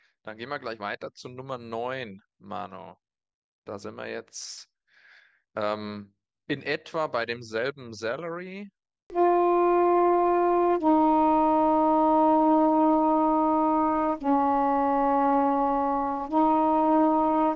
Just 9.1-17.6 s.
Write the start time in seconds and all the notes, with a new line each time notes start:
9.10 F4
10.78 D#4
14.17 C#4
16.28 D#4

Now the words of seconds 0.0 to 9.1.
Dann gehen wir gleich weiter zu Nummer 9, Mano. Da sind wir jetzt ähm, in etwa bei demselben Salary,